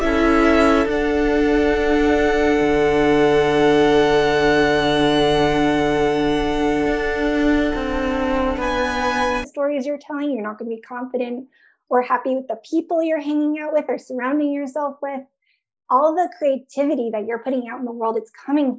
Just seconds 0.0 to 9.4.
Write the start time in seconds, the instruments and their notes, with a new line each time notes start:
0.00 cello C#4, viola E4, violin A4 E5
0.85 cello D4, viola D4, violin F#5
2.60 cello D3
6.86 cello D4
7.75 cello C4
8.57 cello B3, violin B4 G#5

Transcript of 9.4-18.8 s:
stories you're telling. You're not going to be confident or happy with the people you're hanging out with or surrounding yourself with. All the creativity that you're putting out in the world, it's coming